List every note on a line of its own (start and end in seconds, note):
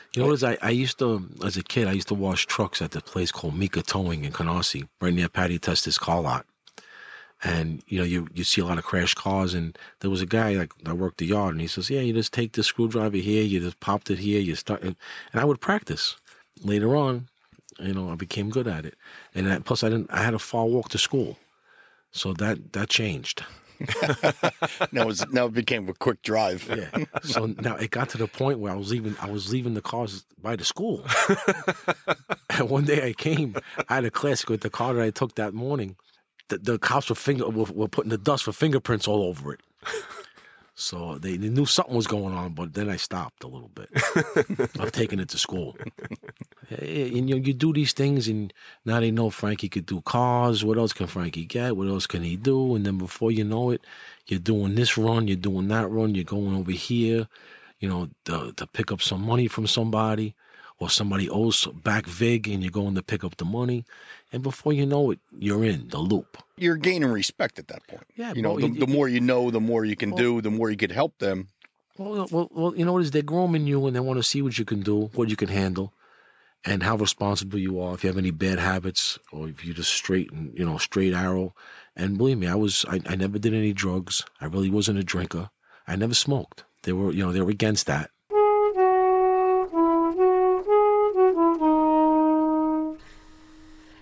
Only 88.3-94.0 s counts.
88.30 88.71 G#4
88.71 89.66 F#4
89.69 90.14 E4
90.14 90.61 F#4
90.65 91.11 G#4
91.11 91.32 F#4
91.32 91.56 E4
91.56 92.98 D#4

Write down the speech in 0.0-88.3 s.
You know what is? I, I used to, as a kid, I used to wash trucks at the place called Mika Towing in Canarsie, right near Patty Testa's car lot. And you know, you you see a lot of crash cars, and there was a guy like that worked the yard, and he says, "Yeah, you just take the screwdriver here, you just popped it here, you start." And I would practice. Later on, you know, I became good at it, and I, plus I didn't. I had a far walk to school, so that that changed. Now, it was, now it became a quick drive. Yeah. So now it got to the point where I was leaving. I was leaving the cars by the school. and one day I came. I had a class with the car that I took that morning. The, the cops were finger were, were putting the dust for fingerprints all over it. So they, they knew something was going on, but then I stopped a little bit of taking it to school. And you, you do these things, and now they know Frankie could do cars. What else can Frankie get? What else can he do? And then before you know it, you're doing this run, you're doing that run, you're going over here, you know, to, to pick up some money from somebody, or somebody owes back Vig, and you're going to pick up the money. And before you know it, you're in the loop. You're gaining respect at that point. Yeah, You know, but the, you- the more you know, the more you can do, the more you could help them. Well, well, well, you know what is? They're grooming you, and they want to see what you can do, what you can handle, and how responsible you are. If you have any bad habits, or if you just straight and you know straight arrow. And believe me, I was I, I never did any drugs. I really wasn't a drinker. I never smoked. They were you know they were against that.